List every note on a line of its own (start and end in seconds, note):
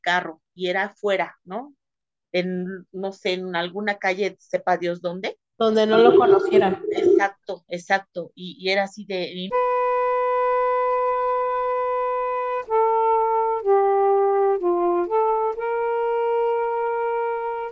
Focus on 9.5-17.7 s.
9.50 12.65 B4
12.67 13.62 A4
13.62 14.58 G4
14.58 15.06 F4
15.06 15.55 A4
15.56 17.72 A#4